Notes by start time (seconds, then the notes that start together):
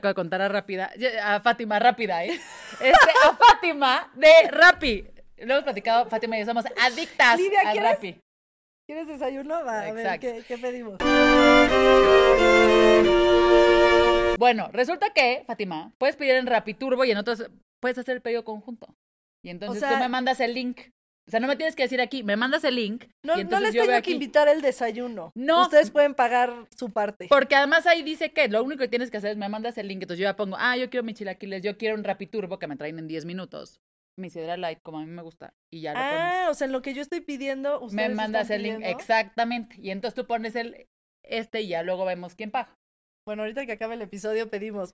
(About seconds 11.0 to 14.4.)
11.00 B3 D4 D5 G5
11.38 F5
11.67 C4 G4 C5 D#5
12.06 A#3
12.36 A3 F4 F5
12.67 D#5
13.04 A#3 A#4 D5